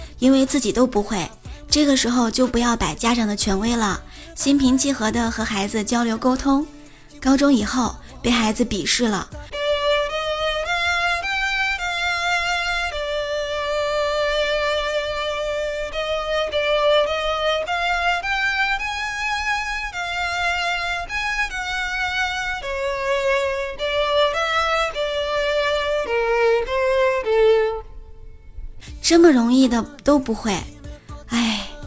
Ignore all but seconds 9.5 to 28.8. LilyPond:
\new Staff \with { instrumentName = "violin" } { \time 4/4 \tempo 4 = 105 d''4 dis''4 f''4 g''4 | f''2 d''2~ | d''2.~ d''16 dis''8.~ | dis''16 d''4 dis''4 f''4 g''8.~ |
g''16 gis''2 f''4.~ f''16~ | f''16 gis''8. fis''2 cis''4~ | cis''4 d''4 e''4 d''4~ | d''4 ais'4 c''4 a'4 | }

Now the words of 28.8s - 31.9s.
这么容易的都不会，哎，